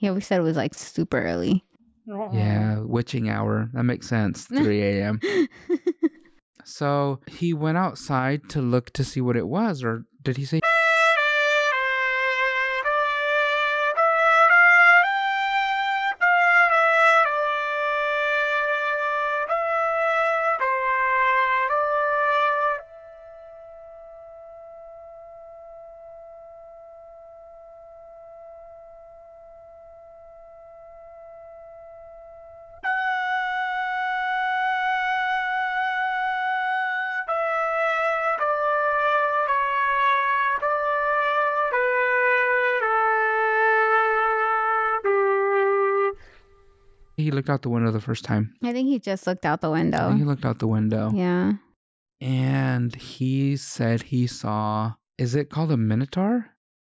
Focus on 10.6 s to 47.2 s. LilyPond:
\new Staff \with { instrumentName = "trumpet" } { \time 4/4 \tempo 4 = 54 e''8 d''8 c''4 d''4 e''8 f''8 | g''4 f''8 e''8 d''2 | e''4 c''4 d''4 e''4~ | e''1~ |
e''1 | fis''1 | e''4 d''4 cis''4 d''4 | b'4 a'2 g'4 | }